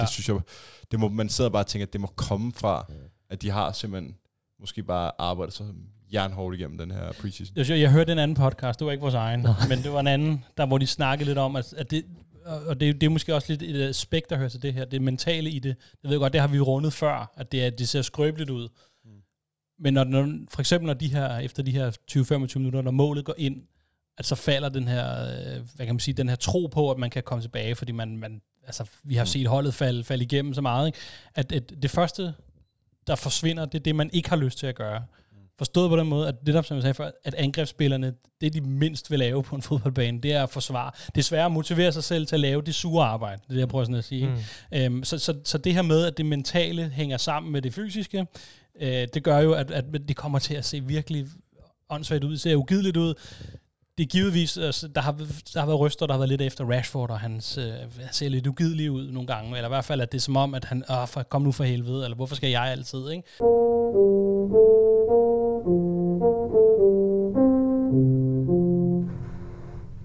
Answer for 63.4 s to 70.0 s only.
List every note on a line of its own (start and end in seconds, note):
63.40 63.92 A#3
63.92 64.49 G3
64.51 65.07 A3
65.07 65.64 A#3
65.65 66.20 F3
66.20 66.48 A#3
66.52 66.77 A3
66.77 67.33 G3
67.34 67.91 C4
67.91 68.47 C3
68.47 69.04 F3